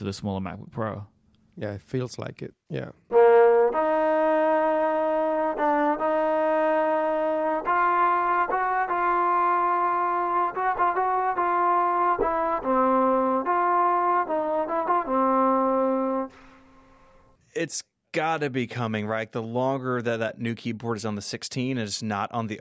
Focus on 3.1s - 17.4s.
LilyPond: \new Staff \with { instrumentName = "trombone" } { \time 4/4 \tempo 4 = 145 ais4. dis'2~ dis'8~ | dis'2 d'4 dis'4~ | dis'2. f'4~ | f'4 fis'4 f'2~ |
f'2 fis'8 f'8 fis'4 | f'2 e'4 c'4~ | c'4 f'2 dis'4 | e'8 f'8 c'2. | }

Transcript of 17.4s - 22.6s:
it's got to be coming, right? The longer that that new keyboard is on the 16 and it's not on the